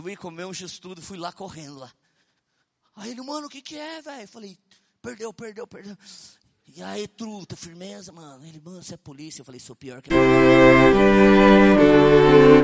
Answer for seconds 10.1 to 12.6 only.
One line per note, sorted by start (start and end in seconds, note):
10.10 10.91 C3
10.10 10.94 E4
10.10 11.78 G4
10.10 10.92 C5
10.91 11.76 G3
10.91 12.24 D4
10.91 11.77 B4
11.78 12.63 D3
11.78 12.62 F#4
11.78 12.62 A4
12.24 12.63 C4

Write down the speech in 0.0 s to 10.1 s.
vim comer um x-tudo, fui lá correndo lá. Aí ele, mano, o que que é, velho? Falei, perdeu, perdeu, perdeu. E aí, truta, firmeza, mano. Ele, mano, você é polícia? Eu falei, sou pior que